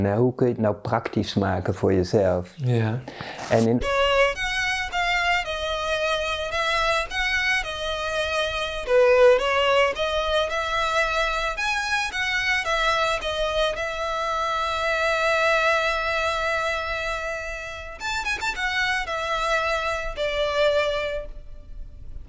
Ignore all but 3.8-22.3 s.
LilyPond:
\new Staff \with { instrumentName = "violin" } { \time 4/4 \tempo 4 = 110 cis''4 fis''4 f''4 dis''4~ | dis''4 e''4 fis''4 dis''4~ | dis''4~ dis''16 b'4 cis''4 dis''8.~ | dis''16 e''2 gis''4 fis''8.~ |
fis''16 e''4 dis''4 e''4.~ e''16~ | e''1~ | e''2 a''8 gis''16 a''16 fis''4 | e''2 d''2 | }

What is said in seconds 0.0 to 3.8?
Hè. Hoe kun je het nou praktisch maken voor jezelf? ja, En in